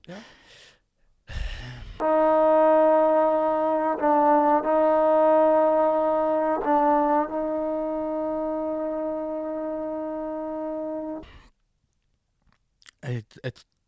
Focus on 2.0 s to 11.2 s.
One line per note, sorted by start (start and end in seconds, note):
2.00 3.98 D#4
3.99 4.63 D4
4.63 6.61 D#4
6.64 7.28 D4
7.28 11.23 D#4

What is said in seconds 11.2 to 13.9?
Et, et,